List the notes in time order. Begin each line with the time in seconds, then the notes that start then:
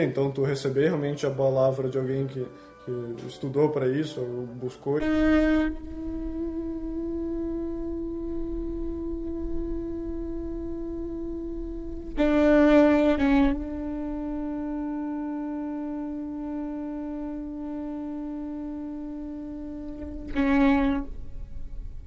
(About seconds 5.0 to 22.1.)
5.00 D#4
5.68 E4
12.17 D4
13.18 C#4
13.52 D4
20.34 C#4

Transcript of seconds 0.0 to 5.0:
então tu receber realmente a palavra de alguém que, que estudou para isso, ou buscou